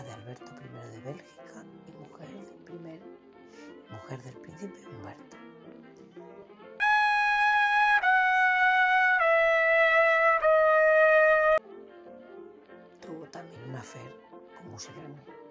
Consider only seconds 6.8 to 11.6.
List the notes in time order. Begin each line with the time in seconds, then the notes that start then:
6.80 G#5
8.02 F#5
9.19 E5
10.41 D#5